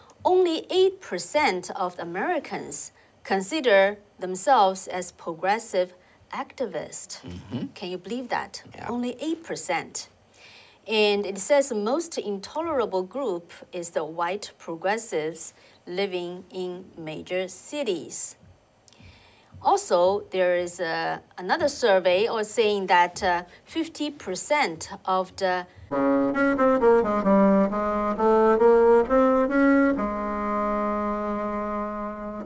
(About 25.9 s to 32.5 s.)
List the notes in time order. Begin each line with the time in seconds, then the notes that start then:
25.90 C#3
26.33 C#4
26.57 C4
26.80 A#3
27.02 G#3
27.23 G3
27.70 G#3
28.17 A3
28.58 A#3
29.08 C4
29.48 C#4
29.97 G#3